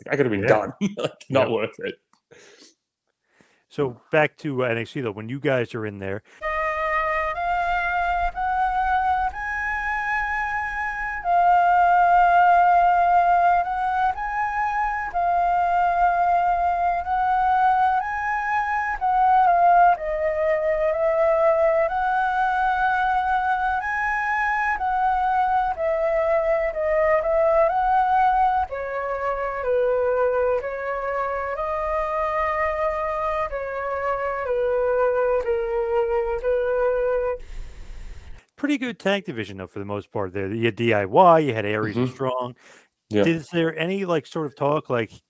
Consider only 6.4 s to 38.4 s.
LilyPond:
\new Staff \with { instrumentName = "flute" } { \time 4/4 \tempo 4 = 62 dis''4 f''4 fis''4 gis''4~ | gis''4 f''2~ f''8 fis''8 | gis''4 f''2 fis''4 | gis''4 fis''8 f''8 dis''4 e''4 |
fis''2 gis''4 fis''4 | e''4 dis''8 e''8 fis''4 cis''4 | b'4 cis''4 dis''2 | cis''4 b'4 ais'4 b'4 | }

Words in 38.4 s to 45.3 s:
pretty good tag division though for the most part. There, you had DIY, you had Aries and Mhm. Strong. Yeah. Is there any like sort of talk like